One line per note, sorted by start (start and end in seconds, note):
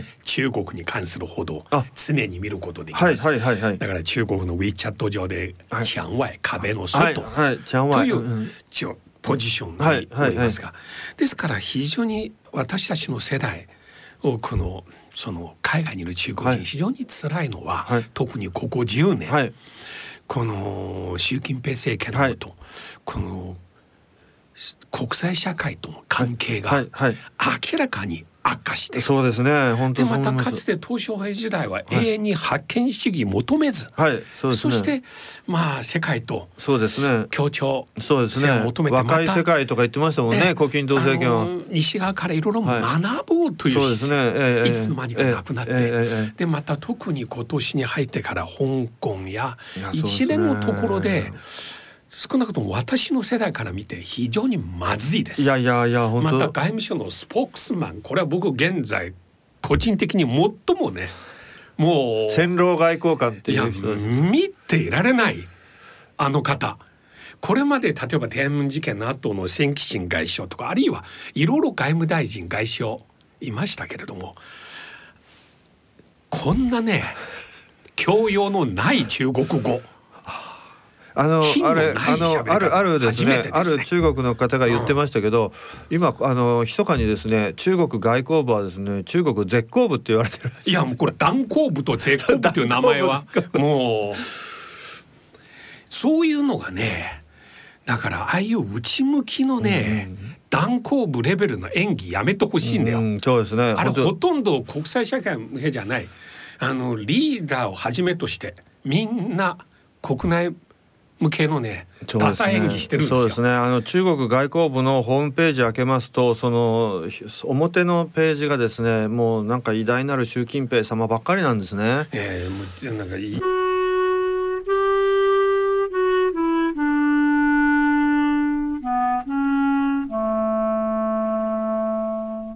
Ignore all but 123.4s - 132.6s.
123.40 124.61 F#4
124.65 125.90 G4
125.90 126.31 F#4
126.32 126.73 E4
126.74 128.80 D4
128.80 129.22 B3
129.25 130.07 C#4
130.07 132.56 A3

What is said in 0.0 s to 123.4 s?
中国に関する報道、常に見ることできます、だから中国の WeChat 上で「墙外、壁の外」と いう、ポジションにおりますが、ですから非常に私たちの世代 多くのその海外にいる中国人、非常に辛いのは、特にここ10年、この習近平政権のもと、この国際社会との関係が明らかに悪化して、そうですね。本当でまたかつて東小平時代は永遠に覇権主義求めず、はいそそしてまあ世界とそうですね。協調そうですね。求めて若い世界とか言ってましたもんねね胡錦涛政権は。西側からいろいろ学ぼうというはいね。えいつの間にかなくなって、えでまた特に今年に入ってから香港や一連のところで少なくとも私の世代から見て非常にまずいです。いやいやいやまた外務省のスポークスマン。これは僕現在個人的に最もねもう。戦狼外交官っていう人見ていられないあの方。これまで例えば天安門事件の後の千吉新外相とかあるいはいろいろ外務大臣外相いましたけれどもこんなね教養のない中国語あのあれあのあるあるですね、ね、ある中国の方が言ってましたけど、うん、今あの密かにですね中国外交部はですね中国絶好部って言われてるいやもうこれ断交部と絶好部っていう名前はもう。そういうのがねだからああいう内向きのね、うん、断交部レベルの演技やめてほしいんだよ、うん、そうですね。あれほとんど国際社会向けじゃない。あのリーダーをはじめとしてみんな国内向けのねダサ演技してるんですよ。そうですね。あの中国外交部のホームページ開けますと、その表のページがですね、もうなんか偉大なる習近平様ばっかりなんですね。ええー、もうなんか、うん、